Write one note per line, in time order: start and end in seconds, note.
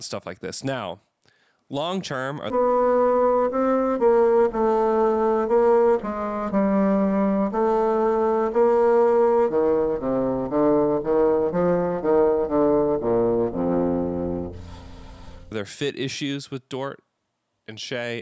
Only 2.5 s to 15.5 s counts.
2.50 3.50 B3
3.50 3.99 C4
3.99 4.49 A#3
4.52 5.48 A3
5.48 5.98 A#3
6.02 6.51 G#3
6.51 7.51 G3
7.51 8.51 A3
8.53 9.50 A#3
9.50 9.99 D#3
9.99 10.49 C3
10.50 11.00 D3
11.03 11.51 D#3
11.51 12.01 F3
12.01 12.48 D#3
12.48 12.98 D3
13.00 13.50 A#2
13.51 14.51 F2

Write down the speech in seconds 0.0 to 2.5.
stuff like this. Now, long term, are